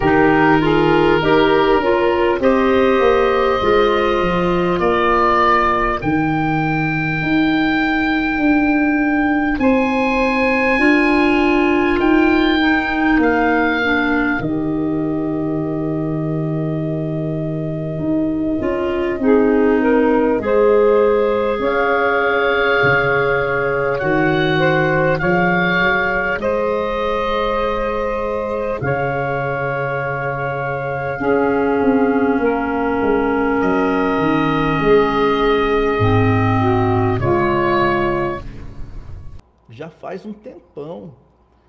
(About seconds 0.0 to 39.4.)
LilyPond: <<
  \new Staff \with { instrumentName = "oboe" } { \time 4/4 \tempo 4 = 50 ais'2 dis''2 | d''4 g''2. | gis''2 g''4 f''4 | dis''1~ |
dis''2 f''2 | fis''4 f''4 dis''2 | f''1 | dis''2. cis''4 | }
  \new Staff \with { instrumentName = "saxophone" } { \time 4/4 g'8 gis'8 ais'4 c''2 | ais'1 | c''4 ais'2.~ | ais'1 |
gis'8 ais'8 c''4 cis''2~ | cis''8 c''8 cis''4 c''2 | cis''2 gis'4 ais'4~ | ais'4 gis'4. fis'8 f'4 | }
  \new Staff \with { instrumentName = "clarinet" } { \time 4/4 dis'8 f'8 g'8 f'8 g'4 f'4~ | f'4 dis'2.~ | dis'4 f'4. dis'4 d'8 | g'2.~ g'8 f'8 |
dis'4 gis'2. | fis'4 gis'2.~ | gis'2 cis'2~ | cis'2 c'4 gis4 | }
  \new Staff \with { instrumentName = "tuba" } { \time 4/4 dis4 dis'8 cis'8 c'8 ais8 gis8 f8 | ais4 dis4 dis'4 d'4 | c'4 d'4 dis'4 ais4 | dis2. dis'8 cis'8 |
c'4 gis4 cis'4 cis4 | dis4 f8 fis8 gis2 | cis2 cis'8 c'8 ais8 gis8 | fis8 dis8 gis4 gis,4 cis4 | }
>>